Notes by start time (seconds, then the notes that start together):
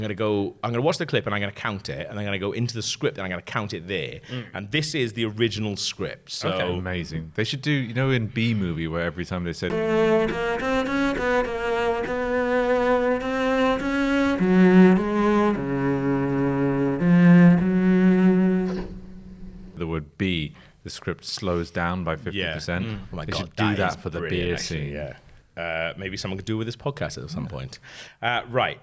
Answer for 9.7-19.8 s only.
9.70 A3
10.30 A#3
10.60 C4
10.86 C#4
11.18 B3
11.44 A#3
12.06 B3
13.21 C4
13.79 C#4
14.39 F#3
14.96 G#3
15.56 C#3
16.99 F3
17.60 F#3